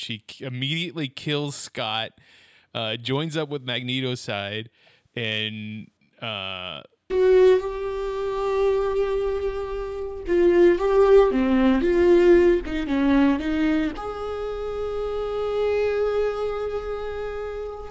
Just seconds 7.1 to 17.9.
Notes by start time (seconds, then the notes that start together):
7.10 F#4
7.60 G4
10.27 F4
10.78 G4
11.31 C4
11.81 F4
12.65 D#4
12.87 C#4
13.39 D#4
13.96 G#4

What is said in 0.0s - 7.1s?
She k- immediately kills Scott, uh, joins up with Magneto's side, and uh,